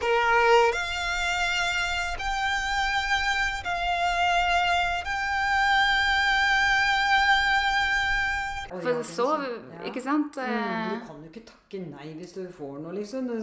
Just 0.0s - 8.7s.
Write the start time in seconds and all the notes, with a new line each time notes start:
0.01 A#4
0.72 F5
2.19 G5
3.63 F5
5.04 G5